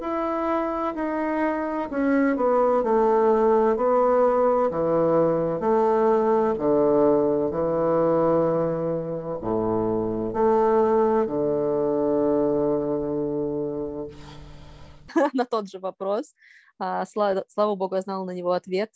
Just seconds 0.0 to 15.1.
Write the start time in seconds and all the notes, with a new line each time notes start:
0.00 E4
0.95 D#4
1.90 C#4
2.36 B3
2.83 A3
3.76 B3
4.70 E3
5.60 A3
6.58 D3
7.50 E3
9.41 A2
10.33 A3
11.26 D3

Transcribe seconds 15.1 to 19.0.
на тот же вопрос. А, слава, слава богу, я знала на него ответ.